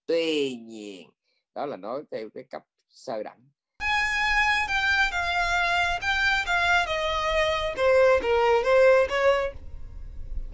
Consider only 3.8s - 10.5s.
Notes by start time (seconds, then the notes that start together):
3.80 G#5
4.67 G5
5.11 F5
6.01 G5
6.46 F5
6.86 D#5
7.76 C5
8.22 A#4
8.63 C5
9.08 C#5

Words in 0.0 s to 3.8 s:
Tuy nhiên, đó là nói theo cái cấp sơ đẳng.